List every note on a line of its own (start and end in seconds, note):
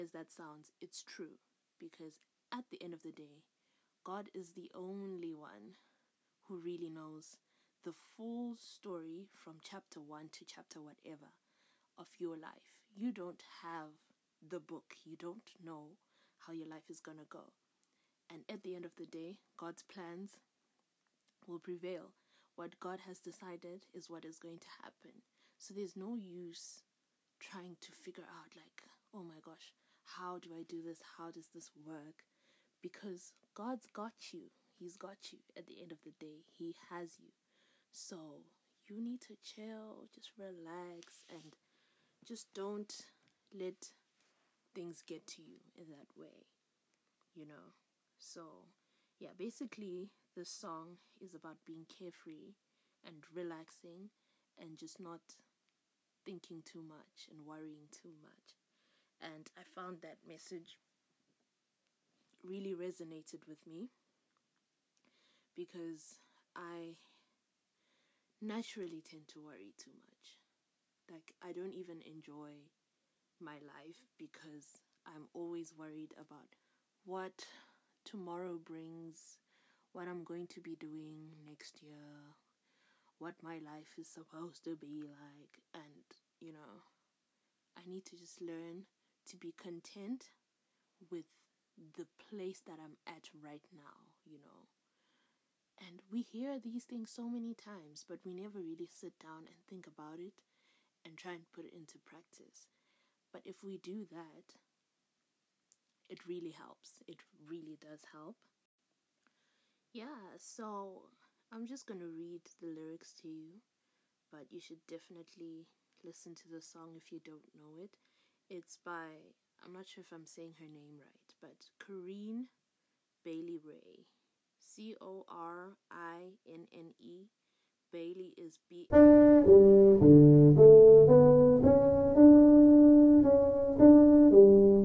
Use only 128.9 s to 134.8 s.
128.91 129.46 D4
129.46 130.00 G3
130.01 130.55 D3
130.56 131.07 A3
131.07 131.61 B3
131.63 132.15 C#4
132.15 133.23 D4
133.23 133.77 C#4
133.79 134.31 D4
134.31 134.84 G3